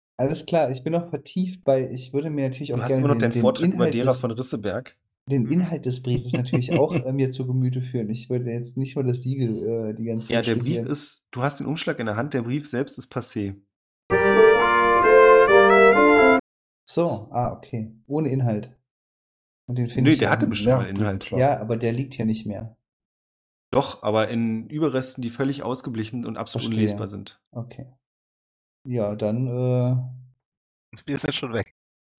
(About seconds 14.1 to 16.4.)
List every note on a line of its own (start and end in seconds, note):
14.10 14.31 G3
14.10 14.55 G4
14.10 15.01 A#4
14.10 15.03 D5
14.35 14.54 A3
14.54 15.00 A#3
14.60 15.50 F4
15.03 15.47 A3
15.03 15.47 C5
15.03 15.49 C5
15.47 15.93 G3
15.47 15.95 A#3
15.47 15.93 A#4
15.47 15.69 D5
15.69 15.92 E5
15.92 16.18 D4
15.92 16.16 F4
15.92 16.39 A4
15.92 16.38 F5
16.16 16.40 C4
16.16 16.39 E4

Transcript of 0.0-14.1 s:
Alles klar, ich bin noch vertieft bei, ich würde mir natürlich auch Du hast gerne immer noch den, deinen Vortrag über derer von Risseberg. Den Inhalt des Briefes natürlich auch äh, mir zu Gemüte führen. Ich würde jetzt nicht nur das Siegel äh, die ganze Zeit Ja, der Brief ist, du hast den Umschlag in der Hand, der Brief selbst ist passé.